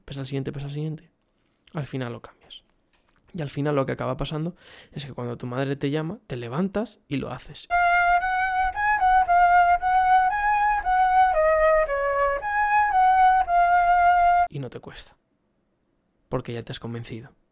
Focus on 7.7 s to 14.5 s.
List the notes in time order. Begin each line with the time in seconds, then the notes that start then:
7.70 F5
8.20 F#5
8.74 G#5
8.99 F#5
9.27 F5
9.79 F#5
10.29 G#5
10.83 F#5
11.33 D#5
11.87 C#5
12.41 G#5
12.91 F#5
13.46 F5